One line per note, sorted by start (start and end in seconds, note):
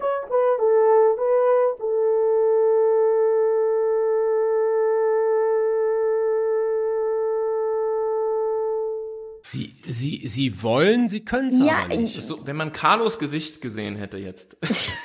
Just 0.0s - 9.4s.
0.00 0.27 C#5
0.29 0.59 B4
0.59 1.17 A4
1.17 1.76 B4
1.79 9.44 A4